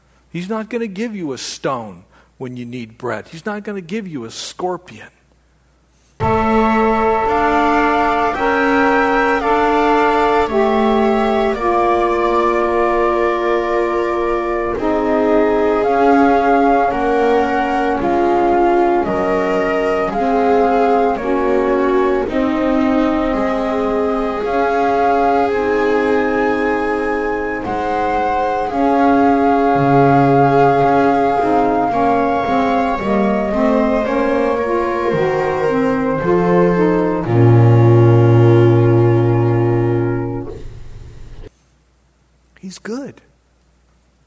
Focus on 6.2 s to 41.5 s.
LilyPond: <<
  \new Staff \with { instrumentName = "flute" } { \time 4/4 \tempo 4 = 56 e''4 f''4 g''4 f''4 | e''4 d''2. | dis''4 f''4 fis''4 f''4 | dis''4 f''4 cis''4 dis''4~ |
dis''4 f''4 gis''2 | fis''4 f''2.~ | f''4 dis''4 cis''4 c''4~ | c''4 ais'2. | }
  \new Staff \with { instrumentName = "viola" } { \time 4/4 cis''4 d''4 e''4 d''4 | cis''4 d''4 ais'2 | gis'2 ais'4 f'4 | ais'4 gis'4 fis'4 dis'4 |
gis'1 | c''4 gis'2. | cis''4. c''4 ais'4. | a'4 f'2. | }
  \new Staff \with { instrumentName = "saxophone" } { \time 4/4 a'2 ais'4 a'4 | g'4 f'2. | dis'4 cis'2.~ | cis'4 c'4 cis'4 c'4~ |
c'4 cis'4 dis'2~ | dis'4 cis'2~ cis'8 dis'8 | cis'8 c'8 ais8 c'8 cis'8 f'8 fis'8 c'8 | f'8 dis'8 cis'2. | }
  \new Staff \with { instrumentName = "double bass" } { \time 4/4 a4 d'4 cis'4 d'4 | a4 ais2. | c'4 cis'4 ais4 gis4 | fis4 gis4 ais4 c'4 |
gis4 cis'4 c'2 | gis4 cis'4 cis4 cis'8 c'8 | ais8 gis8 g8 a8 ais4 dis4 | f4 ais,2. | }
>>